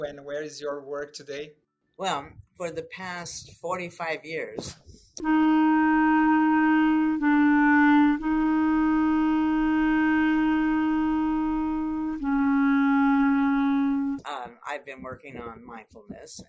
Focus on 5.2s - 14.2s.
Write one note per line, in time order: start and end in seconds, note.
5.20 7.18 D#4
7.18 8.18 D4
8.18 12.18 D#4
12.20 14.19 C#4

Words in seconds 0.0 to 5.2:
and where is your work today? Well, for the past 45 years,